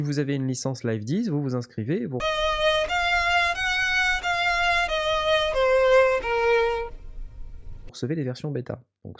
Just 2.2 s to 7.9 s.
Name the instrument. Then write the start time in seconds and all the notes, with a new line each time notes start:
violin
2.20 D#5
2.88 F5
3.54 F#5
4.22 F5
4.88 D#5
5.53 C5
6.22 A#4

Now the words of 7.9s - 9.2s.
recevez les versions bêta. Donc